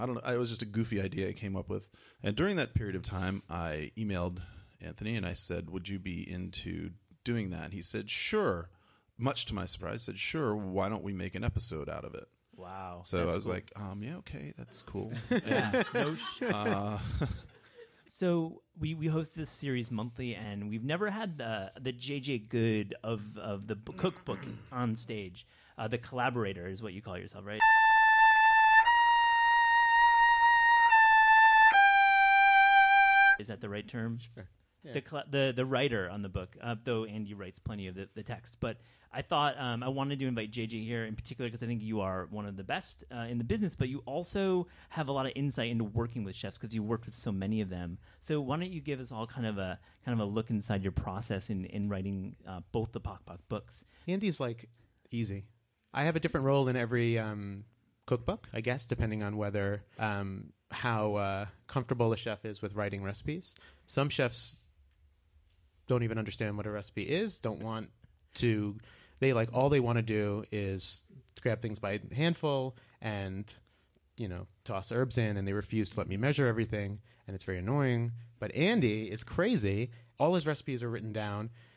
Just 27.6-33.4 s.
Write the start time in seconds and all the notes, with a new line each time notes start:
27.60 A5
28.84 A#5
30.90 A5
31.72 G5